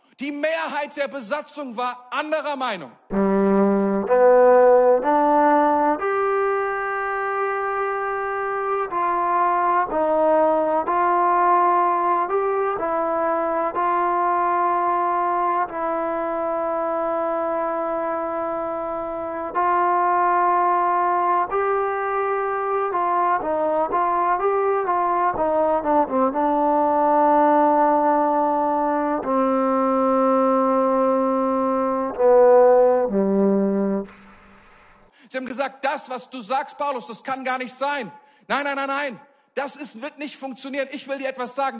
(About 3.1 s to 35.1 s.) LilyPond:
\new Staff \with { instrumentName = "trombone" } { \time 4/4 \tempo 4 = 62 g4 b4 d'4 g'4~ | g'2 f'4 dis'4 | f'4. g'8 e'4 f'4~ | f'4 e'2.~ |
e'4 f'2 g'4~ | g'8 f'8 dis'8 f'8 g'8 f'8 dis'8 d'16 c'16 | d'2. c'4~ | c'2 b4 g4 | }